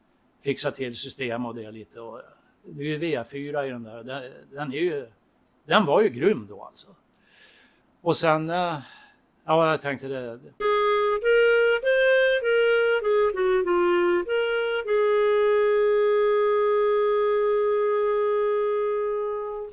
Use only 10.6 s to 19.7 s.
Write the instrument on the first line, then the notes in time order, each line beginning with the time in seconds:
clarinet
10.60 G#4
11.21 A#4
11.82 C5
12.42 A#4
13.01 G#4
13.33 F#4
13.63 F4
14.25 A#4
14.84 G#4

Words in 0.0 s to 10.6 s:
fixat till system och det lite. Och det är ju V4 i den där, den, den är ju, den var ju grym då alltså. Och sen, eh, ja jag tänkte det,